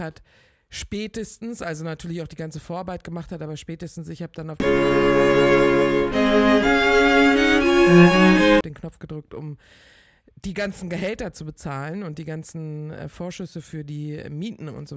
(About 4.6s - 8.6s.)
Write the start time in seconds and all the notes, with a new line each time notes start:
4.60 C#3 G#3 F4 C#5
6.11 G#3 C4 G#4 D#5
6.60 C#4 F5
6.67 C#4
7.35 D#4 F#5
7.60 F4 C#5 G#5
7.86 F3
8.10 F#3 D#4
8.38 G#3 C5